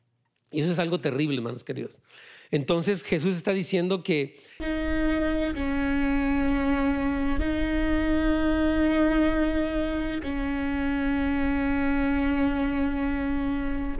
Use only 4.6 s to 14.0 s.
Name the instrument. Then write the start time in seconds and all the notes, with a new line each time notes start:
viola
4.60 D#4
5.54 C#4
7.39 D#4
10.22 C#4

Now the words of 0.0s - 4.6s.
Y eso es algo terrible, hermanos queridos. Entonces Jesús está diciendo que,